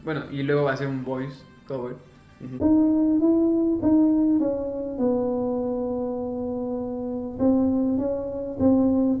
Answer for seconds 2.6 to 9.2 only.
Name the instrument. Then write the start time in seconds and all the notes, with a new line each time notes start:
tuba
2.60 D#4
3.19 E4
3.82 D#4
4.39 C#4
4.98 B3
7.38 C4
7.98 C#4
8.59 C4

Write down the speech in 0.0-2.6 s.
Bueno, y luego hace un voice cover